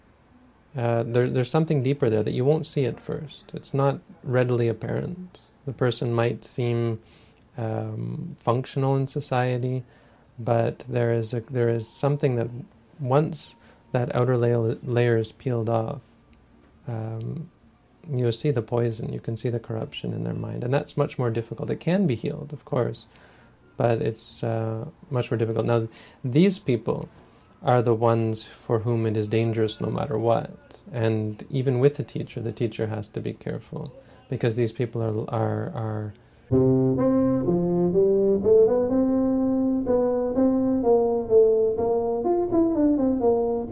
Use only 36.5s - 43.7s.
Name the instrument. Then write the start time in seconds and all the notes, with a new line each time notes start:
tuba
36.50 C3
36.97 C4
37.46 F3
37.92 G3
38.43 A3
38.67 B3
38.89 C4
39.86 B3
40.35 C4
40.83 A#3
41.28 A3
41.77 A#3
42.24 F4
42.51 E4
42.74 D4
42.97 C4
43.20 A#3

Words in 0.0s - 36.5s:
uh, there, there's something deeper there that you won't see at first. It's not readily apparent. The person might seem um, functional in society, but there is a, there is something that once that outer layer, layer is peeled off, um, you see the poison, you can see the corruption in their mind, and that's much more difficult. It can be healed, of course, but it's uh, much more difficult. Now, these people are the ones for whom it is dangerous no matter what, and even with a teacher, the teacher has to be careful because these people are are are